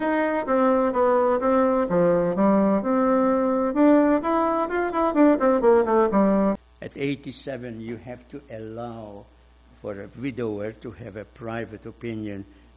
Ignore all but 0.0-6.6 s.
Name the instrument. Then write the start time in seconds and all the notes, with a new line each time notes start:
bassoon
0.00 D#4
0.46 C4
0.92 B3
1.40 C4
1.89 F3
2.35 G3
2.82 C4
3.74 D4
4.22 E4
4.69 F4
4.92 E4
5.13 D4
5.39 C4
5.61 A#3
5.85 A3
6.11 G3